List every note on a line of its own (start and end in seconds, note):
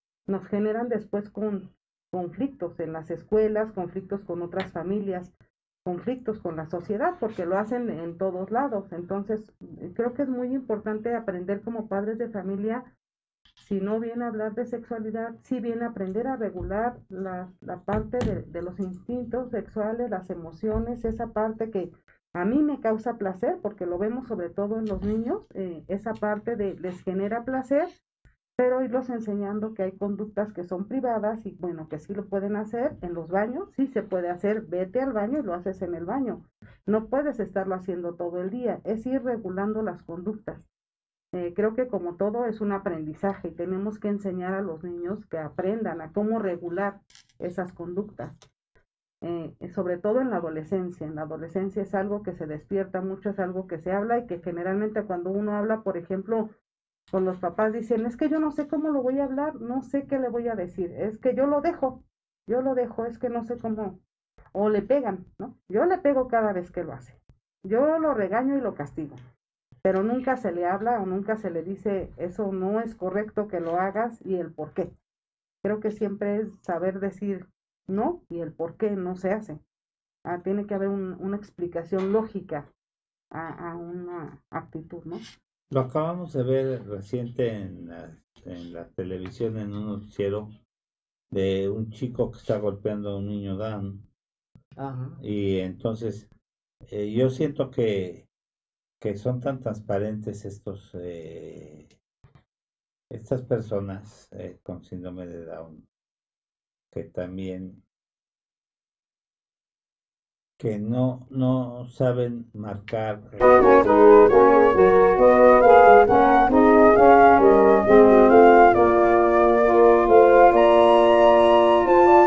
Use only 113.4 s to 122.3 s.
113.40 113.61 B3
113.40 113.62 B3
113.40 113.84 F#4
113.40 113.61 D#5
113.61 113.83 A#3
113.61 113.84 C#4
113.61 113.84 C#5
113.83 114.28 G#3
113.83 114.29 D#4
113.83 114.29 G#4
113.83 114.28 B4
114.28 114.74 A#3
114.28 114.73 C#4
114.28 114.51 F#4
114.28 115.17 C#5
114.51 114.74 G#4
114.73 115.17 F#3
114.73 115.62 F#4
114.73 115.17 A#4
115.17 115.62 B3
115.17 116.05 B4
115.17 115.61 D#5
115.61 115.85 A#3
115.61 116.05 G#4
115.61 116.05 F5
115.85 116.07 G#3
116.05 116.48 A#3
116.05 116.48 C#4
116.05 116.50 A#4
116.05 116.50 F#5
116.48 116.92 C4
116.48 116.93 D#4
116.48 117.38 G#4
116.48 116.95 D#5
116.95 117.84 C#4
116.95 117.38 C#4
116.95 117.40 F5
117.38 117.83 G3
117.38 117.83 A#4
117.38 118.29 D#5
117.84 118.29 G#3
117.84 118.73 C4
117.84 118.08 G#4
118.08 118.27 F#4
118.27 118.74 A3
118.27 119.61 F4
118.27 118.74 F5
118.73 119.62 A#3
118.73 120.07 A#3
118.73 120.07 D5
119.61 122.26 F4
119.61 120.05 A#4
120.07 120.52 A3
120.07 120.52 C5
120.07 120.52 F5
120.52 121.85 A#3
120.52 121.85 D5
120.52 121.86 A#5
121.85 122.26 F4
121.85 122.06 C5
121.85 122.26 A5
122.06 122.26 D5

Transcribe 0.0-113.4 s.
nos generan después con conflictos en las escuelas, conflictos con otras familias, conflictos con la sociedad, porque lo hacen en todos lados. Entonces, creo que es muy importante aprender como padres de familia, si no viene a hablar de sexualidad, si viene a aprender a regular la, la parte de, los instintos sexuales, las emociones, esa parte que a mí me causa placer, porque lo vemos sobre todo en los niños, eh, esa parte de les genera placer pero irlos enseñando que hay conductas que son privadas y bueno, que sí lo pueden hacer en los baños, sí se puede hacer, vete al baño y lo haces en el baño. No puedes estarlo haciendo todo el día, es ir regulando las conductas. Eh, creo que como todo es un aprendizaje y tenemos que enseñar a los niños que aprendan a cómo regular esas conductas. Eh, sobre todo en la adolescencia. En la adolescencia es algo que se despierta mucho, es algo que se habla y que generalmente cuando uno habla, por ejemplo, con los papás dicen, es que yo no sé cómo lo voy a hablar, no sé qué le voy a decir, es que yo lo dejo, yo lo dejo, es que no sé cómo, o le pegan, ¿no? Yo le pego cada vez que lo hace, yo lo regaño y lo castigo, pero nunca se le habla o nunca se le dice, eso no es correcto que lo hagas y el por qué. Creo que siempre es saber decir no y el por qué no se hace. Ah, tiene que haber una explicación lógica a una actitud, ¿no? Lo acabamos de ver reciente en la, en la televisión, en un noticiero, de un chico que está golpeando a un niño Dan. Y entonces, eh, yo siento que, que son tan transparentes estos eh, estas personas eh, con síndrome de Down que también que no no saben marcar